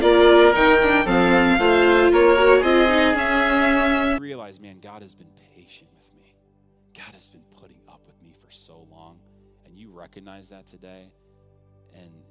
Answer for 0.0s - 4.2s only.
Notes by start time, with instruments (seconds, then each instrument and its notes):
0.00 bassoon A#3, viola F4, oboe A#4, violin D5
0.53 bassoon D#3, viola D#4, violin G5
0.82 viola D4
1.04 bassoon F3, viola C4, oboe A4, violin F5
1.57 bassoon A3, viola F4, oboe C5
2.12 bassoon A#3, oboe A#4, violin C#5
2.36 viola F#4
2.58 bassoon C4, viola F4, oboe G#4, violin D#5
2.88 viola D#4
3.14 viola C#4, bassoon C#4, violin E5